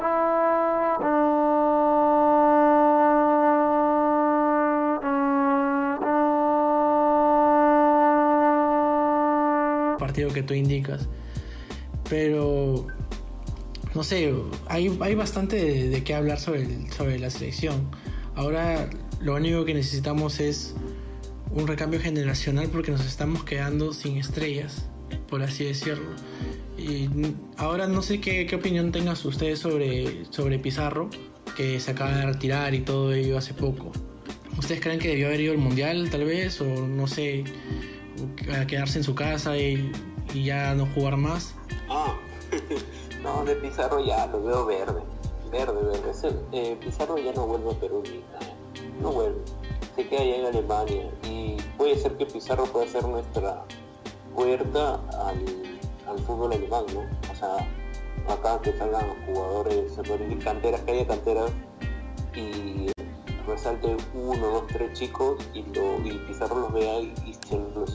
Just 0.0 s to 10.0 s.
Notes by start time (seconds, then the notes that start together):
0.00 E4
1.01 D4
5.01 C#4
6.02 D4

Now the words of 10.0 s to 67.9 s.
partido que tú indicas. Pero, no sé, hay, hay bastante de, qué hablar sobre, sobre la selección. Ahora lo único que necesitamos es un recambio generacional porque nos estamos quedando sin estrellas, por así decirlo. Y ahora no sé qué, opinión tengan ustedes sobre, sobre Pizarro, que se acaba de retirar y todo ello hace poco. ¿Ustedes creen que debió haber ido al Mundial tal vez? O no sé, quedarse en su casa y, y ya no jugar más? Ah, no, de Pizarro ya lo veo verde. Verde, verde. Eh, Pizarro ya no vuelve a Perú. No vuelve. Se queda allá en Alemania. Y puede ser que Pizarro pueda ser nuestra puerta al, al fútbol alemán, ¿no? O sea, acá que salgan jugadores, canteras, que haya canteras y resalte uno, dos, tres chicos y, lo, Pizarro los vea y, y se los